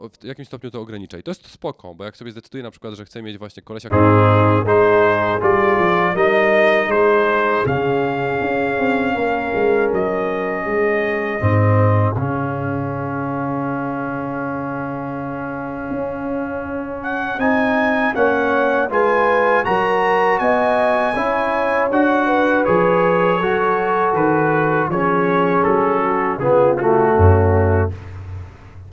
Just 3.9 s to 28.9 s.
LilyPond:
<<
  \new Staff \with { instrumentName = "trumpet" } { \time 4/4 \tempo 4 = 80 gis'4 c''4 d''4 dis''4 | c''4 f''2. | dis''2. f''4~ | f''1~ |
f''4. fis''8 gis''4 fis''4 | gis''4 ais''4 gis''2 | fis''4 cis''2 b'4 | cis''4 a'4 gis'8 fis'4. | }
  \new Staff \with { instrumentName = "horn" } { \time 4/4 dis'4 gis'2 ais'4 | gis'2. ais'4~ | ais'4 gis'2.~ | gis'1~ |
gis'2. cis''4 | b'4 ais'4 dis''4 cis''4~ | cis''8 b'4. a'2 | gis'4. fis'8 f'4 cis'4 | }
  \new Staff \with { instrumentName = "trombone" } { \time 4/4 c'4 dis'4 f'4 dis'4~ | dis'4 cis'2.~ | cis'2 c'4 cis'4~ | cis'1~ |
cis'2 dis'4 cis'4 | f'4 fis'2 e'4 | fis'4 gis'4 fis'2 | cis'2 b8 a4. | }
  \new Staff \with { instrumentName = "tuba" } { \time 4/4 gis,4 gis4 g8 f8 g4 | gis4 cis4 cis'8 c'8 ais8 gis8 | fis4 gis4 gis,4 cis4~ | cis1 |
cis'2 c'4 ais4 | gis4 fis4 b4 cis'4 | d'4 f4 fis4 dis4 | f4 fis4 cis4 fis,4 | }
>>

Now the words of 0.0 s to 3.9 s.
w jakimś stopniu to ogranicza. I to jest spoko, bo jak sobie zdecyduję na przykład, że chcę mieć właśnie kolesia,